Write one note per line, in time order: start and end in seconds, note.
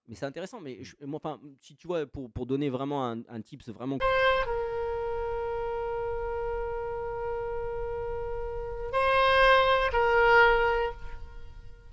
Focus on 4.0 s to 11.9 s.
4.00 4.46 C5
4.46 8.92 A#4
8.92 9.91 C5
9.92 10.92 A#4